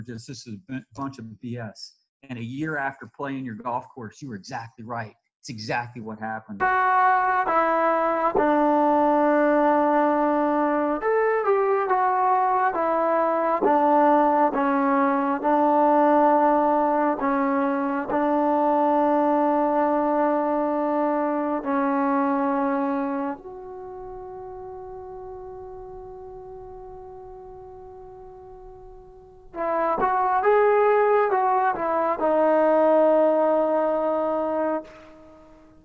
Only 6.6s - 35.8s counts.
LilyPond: \new Staff \with { instrumentName = "trombone" } { \time 4/4 \tempo 4 = 68 fis'4 e'4 d'2~ | d'4 a'8 g'8 fis'4 e'4 | d'4 cis'4 d'2 | cis'4 d'2.~ |
d'4 cis'2 fis'4~ | fis'1~ | fis'2 e'8 fis'8 gis'4 | fis'8 e'8 dis'2. | }